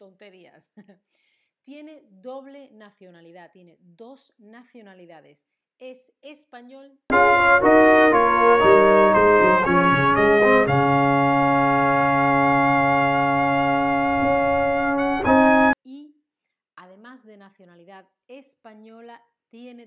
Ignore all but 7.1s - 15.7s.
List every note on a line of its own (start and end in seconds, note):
7.10 7.61 C#4
7.10 7.60 F4
7.10 7.35 G#4
7.10 7.62 F5
7.37 7.61 C#5
7.60 8.11 D#4
7.60 8.11 F#4
7.60 9.13 A#4
7.60 8.13 D#5
8.11 8.62 A#3
8.11 8.59 F4
8.11 9.14 C#5
8.59 9.13 G3
8.59 9.61 D#4
9.13 9.40 G#3
9.13 15.73 G#4
9.13 9.64 C5
9.41 9.66 F#3
9.65 9.91 F3
9.65 10.41 C#4
9.65 10.15 C#5
9.91 10.16 C#3
10.15 10.67 G#3
10.15 10.66 D#5
10.43 10.66 C4
10.66 14.22 C#3
10.66 15.24 C#4
10.66 14.98 F5
14.22 15.23 C#4
14.98 15.23 F#5
15.24 15.73 C4
15.24 15.73 D#4
15.24 15.73 G#5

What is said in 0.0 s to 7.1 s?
tonterías. tiene doble nacionalidad, tiene dos nacionalidades es español